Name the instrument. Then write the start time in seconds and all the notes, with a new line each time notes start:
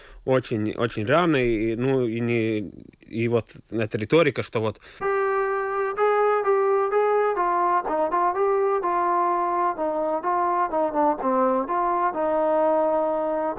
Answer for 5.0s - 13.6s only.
trombone
5.00 G4
5.96 G#4
6.44 G4
6.91 G#4
7.35 F4
7.88 D#4
8.11 F4
8.35 G4
8.82 F4
9.76 D#4
10.23 F4
10.70 D#4
10.92 D4
11.21 C4
11.67 F4
12.13 D#4